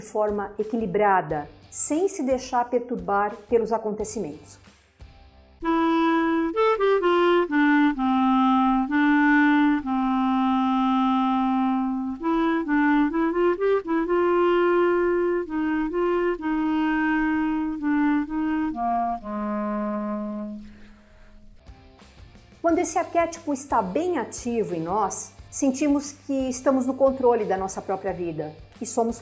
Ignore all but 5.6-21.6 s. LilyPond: \new Staff \with { instrumentName = "clarinet" } { \time 4/4 \tempo 4 = 128 e'2 a'8 g'8 f'4 | d'4 c'2 d'4~ | d'4 c'2.~ | c'2 e'4 d'4 |
e'8 f'8 g'8 e'8 f'2~ | f'4 dis'4 f'4 dis'4~ | dis'2 d'4 dis'4 | ais4 gis2. | }